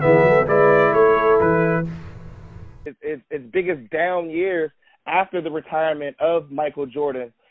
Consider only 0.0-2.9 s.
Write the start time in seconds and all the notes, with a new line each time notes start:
0.00 E3 B3 G#4 E5
0.23 F#3 A4
0.46 G#3 E4 B4 D5
0.91 A3 A4 C#5
1.40 E3 B4